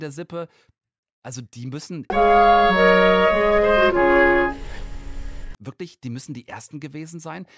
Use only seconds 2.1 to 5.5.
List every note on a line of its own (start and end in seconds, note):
2.10 2.68 G#3
2.10 2.73 G#4
2.10 3.62 C#5
2.10 2.73 F5
2.68 3.28 F#3
2.68 3.91 D#5
2.74 3.32 A#4
3.31 3.91 G#3
3.31 3.76 G#4
3.62 3.92 C5
3.76 3.90 F#4
3.90 4.54 C#3
3.90 4.50 F4
3.90 4.55 G#4
3.90 4.52 C#5